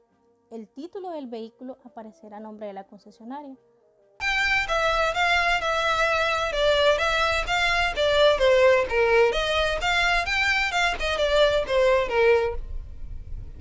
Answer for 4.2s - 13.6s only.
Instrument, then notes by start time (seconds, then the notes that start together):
violin
4.20 G5
4.68 E5
5.14 F5
5.60 E5
6.52 D5
6.98 E5
7.46 F5
7.96 D5
8.38 C5
8.89 A#4
9.32 D#5
9.81 F5
10.25 G5
10.71 F5
10.99 D#5
11.17 D5
11.67 C5
12.08 A#4